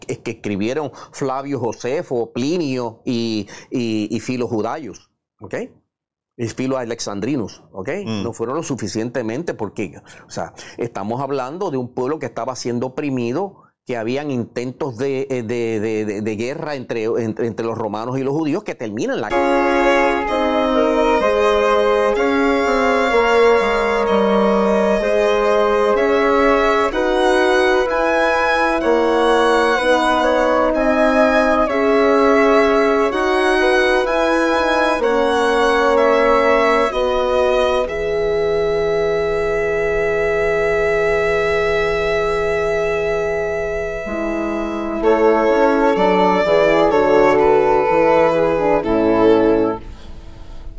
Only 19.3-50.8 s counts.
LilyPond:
<<
  \new Staff \with { instrumentName = "violin" } { \time 4/4 \tempo 4 = 63 cis''4 dis''2 f''4~ | f''4 dis''2 e''4 | fis''4 gis''4 fis''2 | gis''4 e''4. fis''4 gis''8~ |
gis''8 fis''4 e''4 dis''4 e''8~ | e''1~ | e''2. cis''4 | d''4 cis''8 b'4. a'4 | }
  \new Staff \with { instrumentName = "flute" } { \time 4/4 gis'4. ais'8 c''4 cis''4~ | cis''2 c''4 cis''4 | b'2 cis''4 b'8 cis''8 | dis''4 cis''2 b'4~ |
b'8 cis''2 b'4.~ | b'1~ | b'2. a'4~ | a'8 gis'8 a'4. gis'8 e'4 | }
  \new Staff \with { instrumentName = "horn" } { \time 4/4 f'4 dis'4 gis'2 | ais'2 gis'2 | fis'4 e'2 dis'4~ | dis'4 gis'4. fis'4 e'8 |
dis'8 cis'2 fis'4 gis'8~ | gis'1~ | gis'2 e'2 | d'8 e'8 fis'4 e'8. d'16 cis'4 | }
  \new Staff \with { instrumentName = "bassoon" } { \time 4/4 cis'4 c'4 gis4 cis'8 c'8 | ais8 gis8 g4 gis4 cis'4 | dis'4 e'4 ais4 b4 | c'4 cis'4. dis'4 e'8~ |
e'8 ais2 b4 e8~ | e1~ | e2 gis4 a8 cis'8 | fis8 e8 d4 e4 a,4 | }
>>